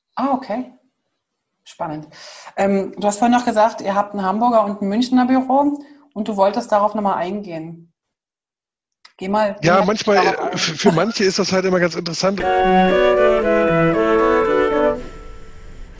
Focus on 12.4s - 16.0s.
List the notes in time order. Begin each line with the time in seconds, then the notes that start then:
12.40 A#3 F#4 C#5 F#5
12.64 F#3
12.90 B3 D5
13.16 A3 B4
13.30 A4
13.41 G#3 E4 B4 E5
13.69 E3
13.93 A3 A4 C#5
14.19 B3
14.44 D4 F#4 B4
14.69 B3 D4 C#5
14.83 D5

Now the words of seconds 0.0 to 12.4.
Ah, okay. Spannend. Ähm, du hast vorhin noch gesagt, ihr habt ein Hamburger und ein Münchner Büro und du wolltest darauf nochmal eingehen. Geh mal. Geh ja, manchmal, äh, für manche ist das halt immer ganz interessant.